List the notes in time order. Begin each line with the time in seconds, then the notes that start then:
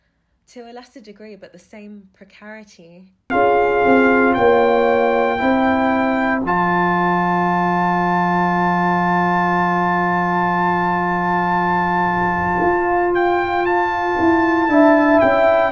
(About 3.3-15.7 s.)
3.30 C#4 F4 G#4 F5
3.84 C4
4.34 A#3 C#5 G5
5.38 C4 E4 C5
6.42 F3 F4 A5
12.60 F4
13.14 G5
13.65 A5
14.19 E4
14.68 D4 E4 E5
15.20 C#4 G5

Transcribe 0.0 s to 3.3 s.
to a lesser degree, but the same precarity